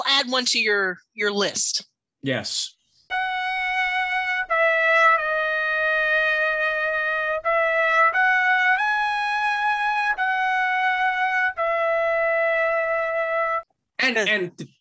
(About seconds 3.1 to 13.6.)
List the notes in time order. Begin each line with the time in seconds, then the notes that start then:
3.10 F#5
4.49 E5
5.17 D#5
7.44 E5
8.13 F#5
8.77 G#5
10.17 F#5
11.56 E5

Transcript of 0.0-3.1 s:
add one to your your list. Yes,